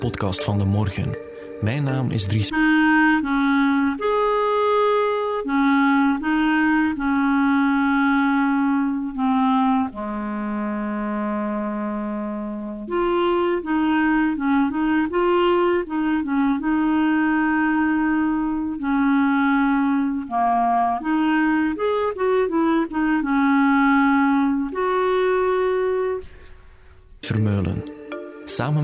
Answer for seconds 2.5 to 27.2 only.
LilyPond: \new Staff \with { instrumentName = "clarinet" } { \time 4/4 \tempo 4 = 81 dis'4 cis'4 gis'2 | cis'4 dis'4 cis'2~ | cis'4 c'4 gis2~ | gis2 f'4 dis'4 |
cis'8 dis'8 f'4 dis'8 cis'8 dis'4~ | dis'2 cis'2 | ais4 dis'4 gis'8 fis'8 e'8 dis'8 | cis'2 fis'2 | }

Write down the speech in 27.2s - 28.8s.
Vermeulen. Samen